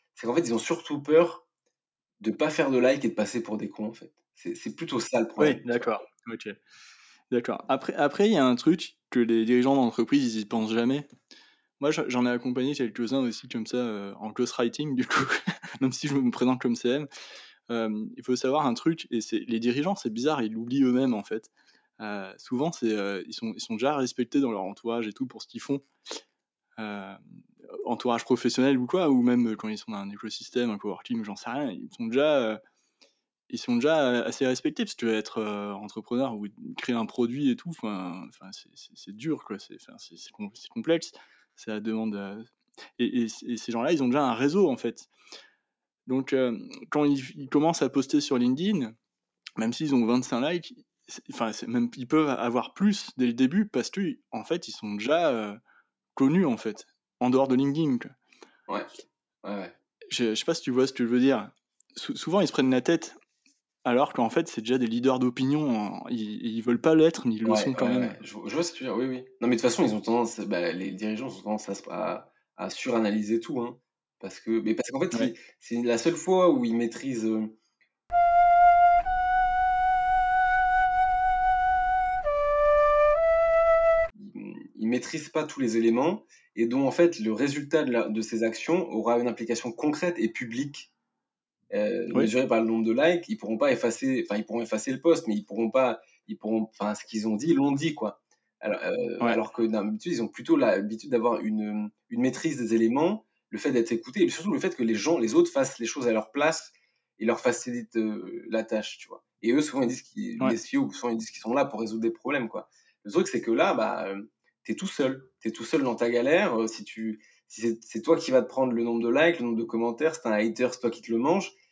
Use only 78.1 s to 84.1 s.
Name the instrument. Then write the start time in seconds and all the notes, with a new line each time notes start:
flute
78.10 F5
79.03 F#5
82.24 D5
83.14 E5